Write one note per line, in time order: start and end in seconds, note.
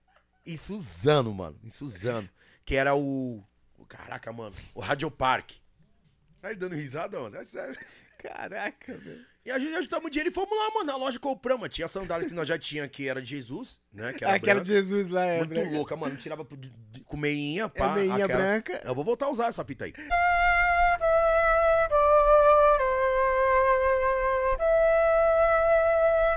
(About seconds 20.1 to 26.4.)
20.10 20.98 F5
21.00 21.89 E5
21.90 22.78 D5
22.78 24.57 C5
24.58 26.36 E5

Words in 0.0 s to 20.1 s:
em Suzano, mano. Em Suzano. Que era o. o- Caraca, mano. O Radio Park. Aí dando risada, mano. É sério. Caraca, velho. E a gente ajustamos dinheiro e fomos lá, mano. Na loja compramos. Tinha a sandália que nós já tinha, que era de Jesus, né? Que era Aquela de Jesus lá é. Muito branca. louca, mano. Tirava com meinha, pá. É meinha aquela- branca. Eu vou voltar a usar essa fita aí.